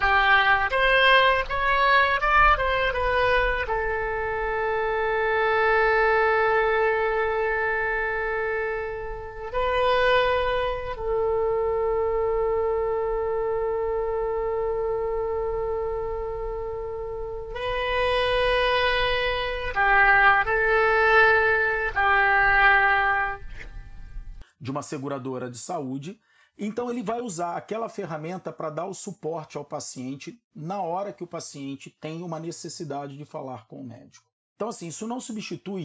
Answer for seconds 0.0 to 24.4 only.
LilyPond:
\new Staff \with { instrumentName = "oboe" } { \time 4/4 \tempo 4 = 82 g'4 c''4 cis''4 d''8 c''8 | b'4 a'2.~ | a'1~ | a'4 b'2 a'4~ |
a'1~ | a'1 | b'2. g'4 | a'2 g'2 | }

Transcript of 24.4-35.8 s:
de uma seguradora de saúde. Então ele vai usar aquela ferramenta para dar o suporte ao paciente na hora que o paciente tem uma necessidade de falar com o médico. Então assim, isso não substitui